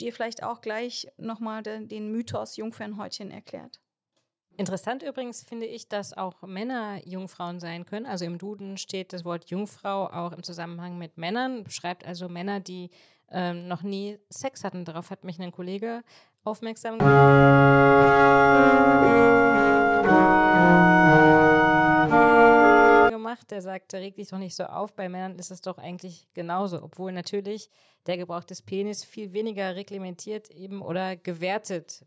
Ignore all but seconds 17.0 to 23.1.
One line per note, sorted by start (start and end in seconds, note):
17.00 18.02 C#3
17.00 20.04 C#4
17.00 19.06 G#4
17.00 20.04 F5
18.03 18.51 C#4
18.51 19.02 C4
19.05 19.53 A#3
19.05 22.59 A#4
19.53 20.04 G#3
20.04 20.56 F#3
20.04 22.06 D#4
20.04 22.07 F#5
20.56 21.07 F3
21.07 22.08 D#3
22.06 23.10 A#3
22.06 23.08 D4
22.06 23.10 F5
22.59 23.10 G#4